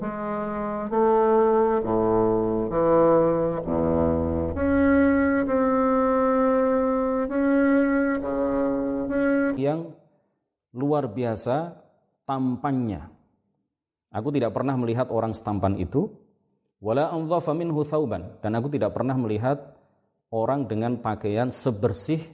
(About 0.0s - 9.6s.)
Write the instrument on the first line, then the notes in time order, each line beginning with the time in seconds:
bassoon
0.00 G#3
0.90 A3
1.83 A2
2.69 E3
3.64 E2
4.55 C#4
5.46 C4
7.28 C#4
8.21 C#3
9.08 C#4